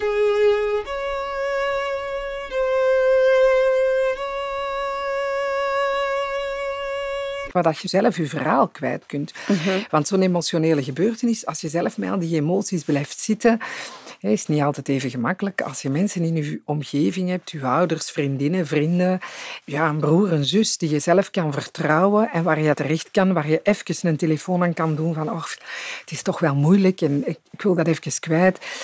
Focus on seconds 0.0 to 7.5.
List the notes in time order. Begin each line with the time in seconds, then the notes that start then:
0.00 G#4
0.85 C#5
2.50 C5
4.16 C#5